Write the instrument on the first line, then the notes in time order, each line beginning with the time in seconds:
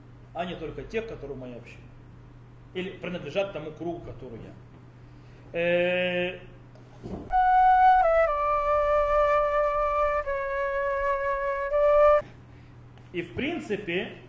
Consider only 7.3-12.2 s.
flute
7.30 F#5
8.02 E5
8.27 D5
10.24 C#5
11.71 D5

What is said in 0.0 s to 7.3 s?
а не только тех, которые в моей общине. Или принадлежат тому кругу, который я. Э,